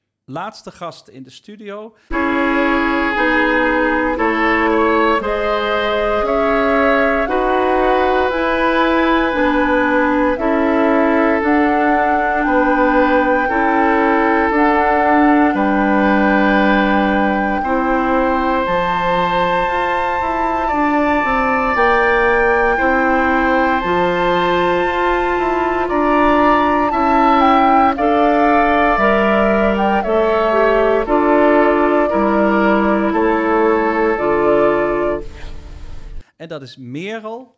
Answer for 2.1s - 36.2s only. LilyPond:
<<
  \new Staff \with { instrumentName = "flute" } { \time 4/4 \tempo 4 = 58 cis''4 gis'4 cis''4 dis''4 | e''4 fis''4 gis''2 | e''4 fis''4 g''2 | fis''4 g''2. |
a''2. g''4~ | g''4 a''2 ais''4 | a''8 g''8 f''4 e''8. g''16 e''4 | d''2 cis''4 d''4 | }
  \new Staff \with { instrumentName = "oboe" } { \time 4/4 gis'2 a'8 cis''8 c''4 | cis''4 b'2. | a'2 b'4 a'4~ | a'4 b'2 c''4~ |
c''2 d''2 | c''2. d''4 | e''4 d''2 cis''4 | a'4 ais'4 a'2 | }
  \new Staff \with { instrumentName = "clarinet" } { \time 4/4 e'4 dis'4 e'4 gis'4~ | gis'4 fis'4 e'4 d'4 | e'4 d'2 e'4 | d'2. e'4 |
f'1 | e'4 f'2. | e'4 a'4 ais'4 a'8 g'8 | f'4 e'2 f'4 | }
  \new Staff \with { instrumentName = "bassoon" } { \time 4/4 cis'4 b4 a4 gis4 | cis'4 dis'4 e'4 b4 | cis'4 d'4 b4 cis'4 | d'4 g2 c'4 |
f4 f'8 e'8 d'8 c'8 ais4 | c'4 f4 f'8 e'8 d'4 | cis'4 d'4 g4 a4 | d'4 g4 a4 d4 | }
>>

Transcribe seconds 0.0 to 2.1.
laatste gast in de studio.